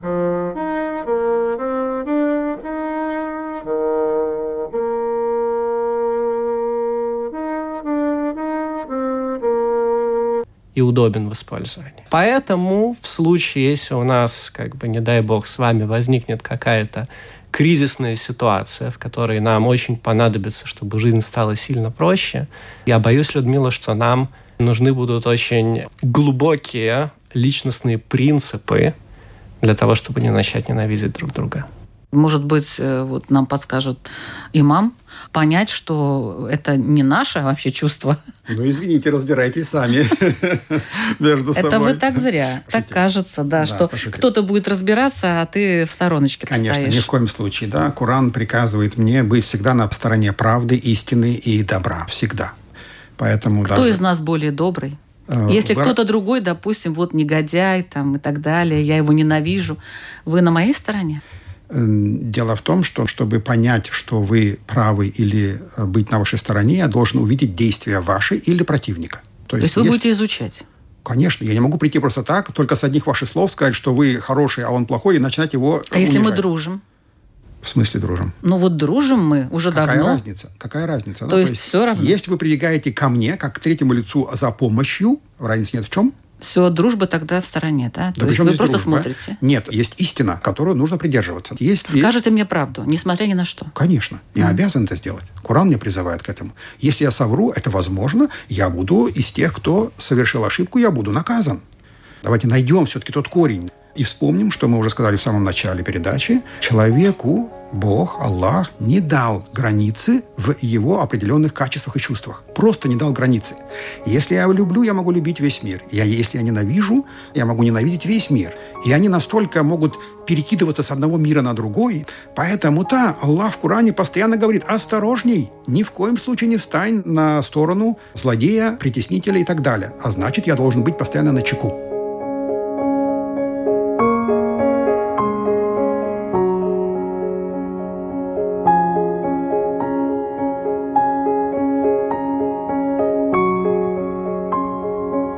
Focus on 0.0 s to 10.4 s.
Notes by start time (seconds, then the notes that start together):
0.02 F3
0.54 D#4
1.05 A#3
1.57 C4
2.05 D4
2.63 D#4
3.64 D#3
4.71 A#3
7.31 D#4
7.83 D4
8.35 D#4
8.88 C4
9.40 A#3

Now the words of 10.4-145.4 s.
и удобен в использовании. Поэтому в случае, если у нас, как бы, не дай бог, с вами возникнет какая-то кризисная ситуация, в которой нам очень понадобится, чтобы жизнь стала сильно проще, я боюсь, Людмила, что нам нужны будут очень глубокие личностные принципы для того, чтобы не начать ненавидеть друг друга. Может быть, э, вот нам подскажет имам, понять, что это не наше вообще чувство. Ну, извините, разбирайтесь сами между собой. Это вы так зря. Так кажется, да, что кто-то будет разбираться, а ты в стороночке Конечно, ни в коем случае, да. Куран приказывает мне быть всегда на стороне правды, истины и добра. Всегда. Поэтому Кто из нас более добрый? Э, Если кто-то другой, допустим, вот негодяй там и так далее, я его ненавижу, вы на моей стороне? Дело в том, что чтобы понять, что вы правы или э, быть на вашей стороне, я должен увидеть действия ваши или противника. То, То есть, есть вы если... будете изучать? Конечно, я не могу прийти просто так, только с одних ваших слов сказать, что вы хороший, а он плохой, и начинать его А унижать. если мы дружим? В смысле дружим? Ну вот дружим мы уже Какая давно. Какая разница? Какая разница? То, ну, есть, то есть все равно? Если вы прибегаете ко мне, как к третьему лицу за помощью, разницы нет в чем? Все, дружба тогда в стороне, да? да То есть вы просто дружба? смотрите? Нет, есть истина, которую нужно придерживаться. Если... Скажите мне правду, несмотря ни на что. Конечно, я mm. обязан это сделать. Куран меня призывает к этому. Если я совру, это возможно, я буду из тех, кто совершил ошибку, я буду наказан. Давайте найдем все-таки тот корень. И вспомним, что мы уже сказали в самом начале передачи. Человеку Бог, Аллах, не дал границы в его определенных качествах и чувствах. Просто не дал границы. Если я люблю, я могу любить весь мир. Я, если я ненавижу, я могу ненавидеть весь мир. И они настолько могут перекидываться с одного мира на другой. Поэтому-то Аллах в Коране постоянно говорит «осторожней, ни в коем случае не встань на сторону злодея, притеснителя и так далее». А значит, я должен быть постоянно на чеку.